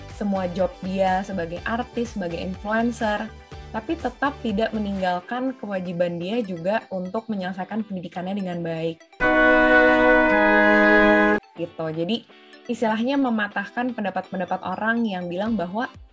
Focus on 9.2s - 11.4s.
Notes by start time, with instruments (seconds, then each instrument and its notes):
9.20 cello B3, horn D#4, oboe F#4, trumpet B4
10.30 cello G#3, oboe G#4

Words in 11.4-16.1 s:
gitu. Jadi istilahnya mematahkan pendapat-pendapat orang yang bilang bahwa